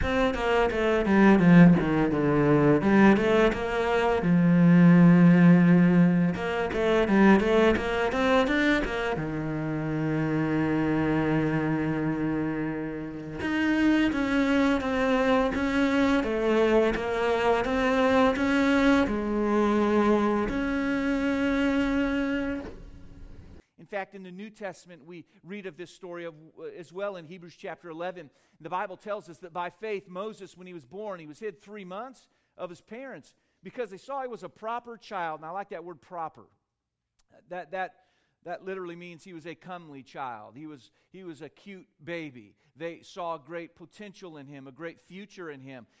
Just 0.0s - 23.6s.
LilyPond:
\new Staff \with { instrumentName = "cello" } { \time 4/4 \tempo 4 = 85 c'8 ais8 a8 g8 f8 dis8 d4 | g8 a8 ais4 f2~ | f4 ais8 a8 g8 a8 ais8 c'8 | d'8 ais8 dis2.~ |
dis2. dis'4 | cis'4 c'4 cis'4 a4 | ais4 c'4 cis'4 gis4~ | gis4 cis'2. | }